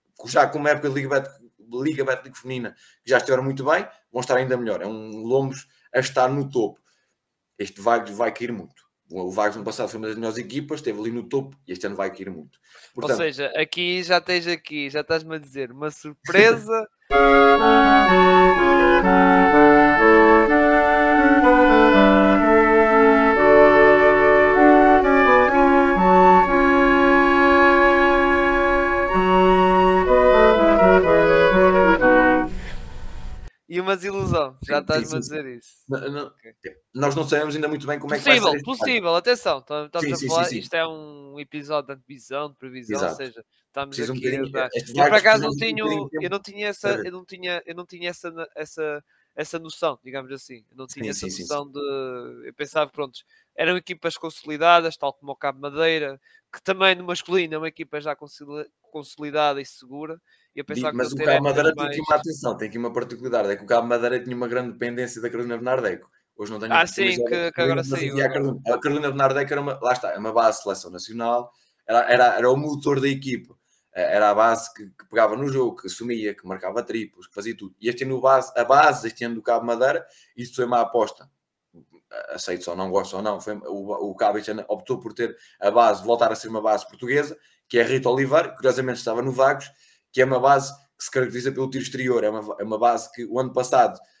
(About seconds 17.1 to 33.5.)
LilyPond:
<<
  \new Staff \with { instrumentName = "flute" } { \time 4/4 \tempo 4 = 125 f''4 fis''4 a''4 gis''4 | fis''2 cis''4 fis''4~ | fis''2 e''2~ | e''4 d''2~ d''8 fis''8~ |
fis''8 gis''2 a''4 gis''8~ | gis''1~ | gis''4 ais''2 dis''4 | e''4 dis''8 cis''4. b'4 | }
  \new Staff \with { instrumentName = "oboe" } { \time 4/4 cis''2.~ cis''8 b'8 | a'1~ | a'4 b'2 a'4~ | a'1~ |
a'8 d''4 cis''2~ cis''8~ | cis''1~ | cis''2. b'4~ | b'8 ais'8 b'4. ais'8 fis'4 | }
  \new Staff \with { instrumentName = "clarinet" } { \time 4/4 gis'4 cis'4 fis'4 f'4 | cis'4 d'4 e'4 d'4~ | d'1 | cis'4 fis'2.~ |
fis'4. f'4 fis'4 f'8~ | f'1~ | f'4 fis'2. | e'8 fis'8 gis'4 fis'8. e'16 dis'4 | }
  \new Staff \with { instrumentName = "bassoon" } { \time 4/4 cis'4 a8 gis8 fis4 cis4 | fis4 d4 a4 d'4~ | d'8 cis'8 b8 a8 g4 a4~ | a4 d2~ d8 d'8~ |
d'8 cis'8 b8 cis'4 fis4 cis'8~ | cis'1~ | cis'4 fis2 b8 a8 | gis8 fis8 e4 fis4 b,4 | }
>>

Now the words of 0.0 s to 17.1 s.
já com uma época de Liga Bet Liga Betlic Feminina, que já estiveram muito bem, vão estar ainda melhor. É um Lombos a estar no topo. Este Vagos vai cair muito. O Vagos no passado foi uma das melhores equipas, esteve ali no topo e este ano vai cair muito. Portanto, Ou seja, aqui já tens aqui, já estás-me a dizer uma surpresa